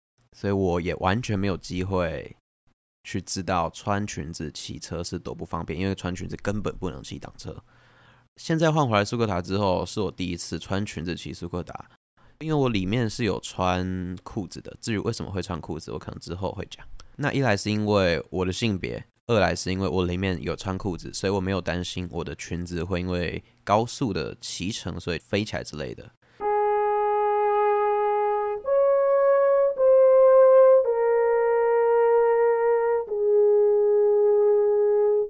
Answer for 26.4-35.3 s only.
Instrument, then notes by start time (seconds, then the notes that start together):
horn
26.40 G#4
28.64 C#5
29.76 C5
30.84 A#4
33.07 G#4